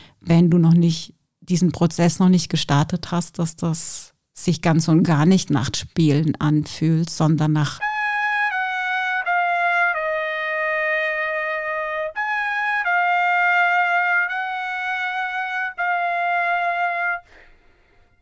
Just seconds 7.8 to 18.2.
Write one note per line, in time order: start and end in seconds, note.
7.80 8.51 G#5
8.51 9.23 F#5
9.25 9.94 F5
9.94 12.11 D#5
12.15 12.84 G#5
12.84 14.28 F5
14.28 15.73 F#5
15.77 17.22 F5